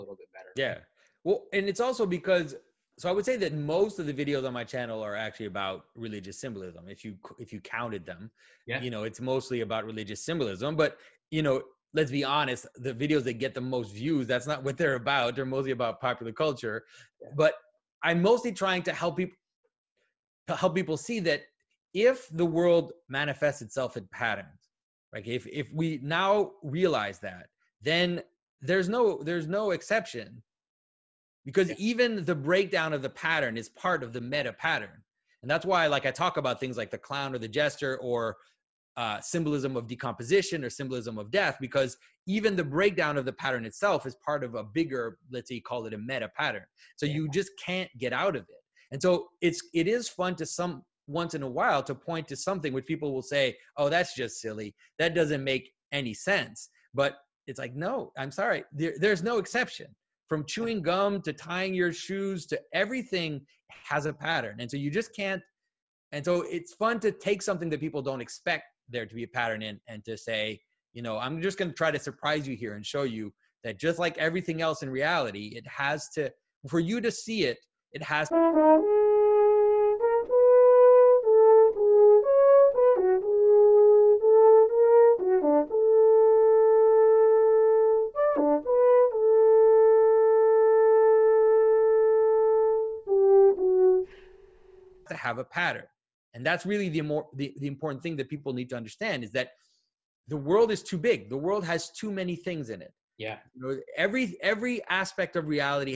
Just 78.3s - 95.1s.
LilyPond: \new Staff \with { instrumentName = "horn" } { \time 4/4 \tempo 4 = 122 e'8 dis'8 gis'2~ gis'8 ais'8 | b'2 a'4 gis'4 | cis''4 b'8 fis'8 gis'2 | a'4 ais'4 fis'8 d'8 a'4~ |
a'1 | d''8 d'8 b'4 a'2~ | a'1~ | a'2 g'4 fis'4 | }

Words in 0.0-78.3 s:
little bit better. Yeah. Well, and it's also because so I would say that most of the videos on my channel are actually about religious symbolism. If you if you counted them, yeah. you know, it's mostly about religious symbolism. But you know, let's be honest, the videos that get the most views, that's not what they're about. They're mostly about popular culture. Yeah. But I'm mostly trying to help people to help people see that if the world manifests itself in patterns, like if if we now realize that, then there's no there's no exception because even the breakdown of the pattern is part of the meta pattern. And that's why like i talk about things like the clown or the jester or uh, symbolism of decomposition or symbolism of death because even the breakdown of the pattern itself is part of a bigger let's say call it a meta pattern. So yeah. you just can't get out of it. And so it's it is fun to some once in a while to point to something which people will say oh that's just silly. That doesn't make any sense. But it's like no i'm sorry. There, there's no exception from chewing gum to tying your shoes to everything has a pattern. And so you just can't and so it's fun to take something that people don't expect there to be a pattern in and to say you know i'm just going to try to surprise you here and show you that just like everything else in reality it has to for you to see it it has